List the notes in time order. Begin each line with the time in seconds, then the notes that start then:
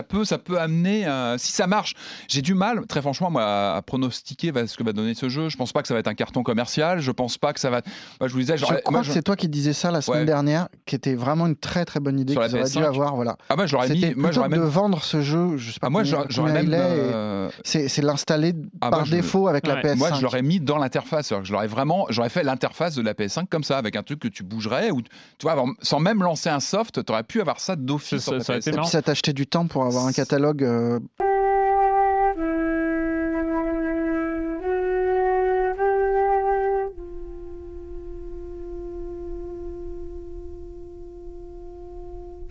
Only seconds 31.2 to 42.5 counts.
31.20 G4
32.35 E4
34.60 F#4
35.76 G4
36.88 F4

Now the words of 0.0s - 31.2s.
ça peut, ça peut amener. euh, si ça marche, j'ai du mal, très franchement, moi, à, à pronostiquer ce que va donner ce jeu. Je pense pas que ça va être un carton commercial. Je pense pas que ça va. Moi, je vous disais, Je genre, crois moi, que je- c'est toi qui disais ça la semaine Ouais. dernière, qui était vraiment une très très bonne idée qu'ils auraient dû PS5. avoir. Voilà. ah, moi, je l'aurais mis. Moi, j'aurais que de même. vendre ce jeu, je sais pas Ah, moi, j'aurais même. euh, c'est c'est l'installer Ah, par moi, je- défaut avec la Ouais. PS5. Moi, je l'aurais mis dans l'interface. Je l'aurais vraiment, j'aurais fait l'interface de la PS5 comme ça, avec un truc que tu bougerais, ou tu vois, avant- sans même lancer un soft, tu aurais pu avoir ça d'office Ça- sur ta ça aurait été PS5. Et puis ça t'achetait du temps pour avoir un catalogue euh,